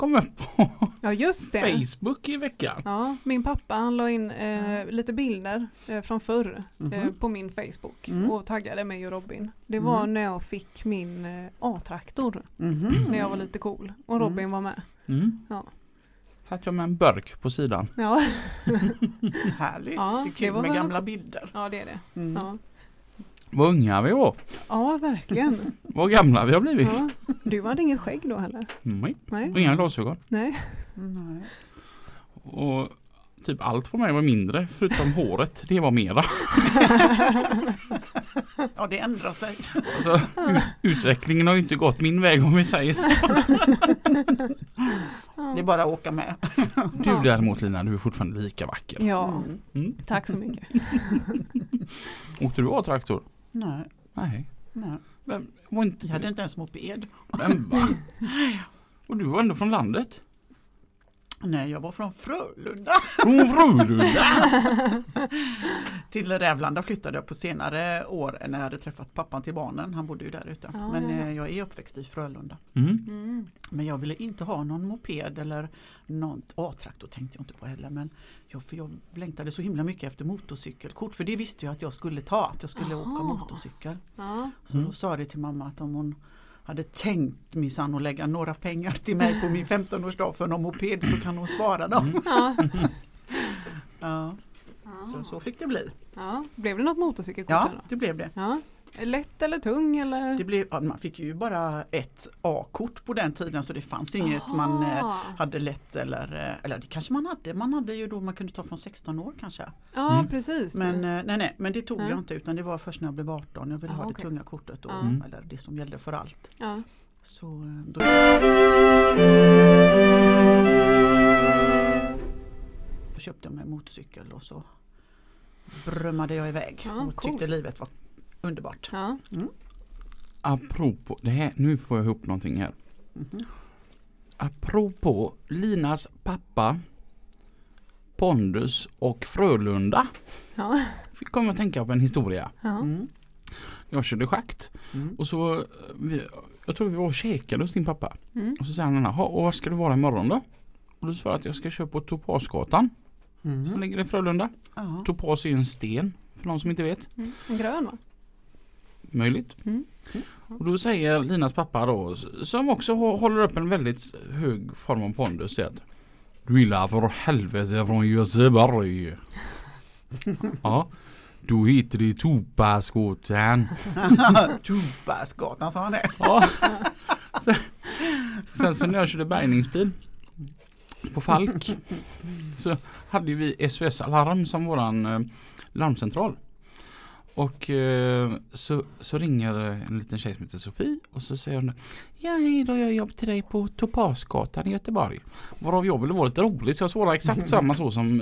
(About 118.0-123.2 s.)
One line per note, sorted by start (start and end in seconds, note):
118.00 118.40 B3
118.00 118.40 D4
118.00 118.40 D5
118.00 118.38 F5
118.40 119.15 C4
118.40 119.88 C4
118.40 119.15 G4
118.40 119.16 E5
119.15 119.91 F3
119.15 119.89 A4
119.15 120.64 D5
119.88 120.68 G3
119.88 120.63 B3
119.88 122.14 G4
120.64 122.17 C3
120.64 121.37 C4
120.64 122.14 E5
121.37 122.12 B3